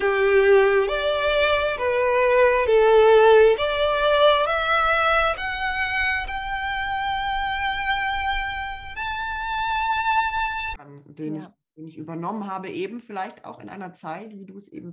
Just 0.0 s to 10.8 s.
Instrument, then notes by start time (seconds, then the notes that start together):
violin
0.00 G4
0.88 D5
1.78 B4
2.66 A4
3.57 D5
4.46 E5
5.37 F#5
6.27 G5
8.96 A5